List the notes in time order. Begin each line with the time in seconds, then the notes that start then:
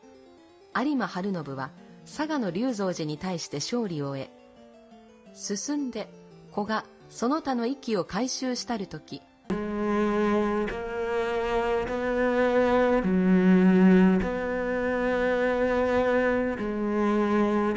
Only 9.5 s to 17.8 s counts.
9.50 G#3
10.69 A#3
11.87 B3
13.02 F#3
14.22 B3
16.58 G#3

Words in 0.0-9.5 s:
有馬晴信は佐賀の龍蔵寺に対して勝利を得進んで子がその他の息を回収したる時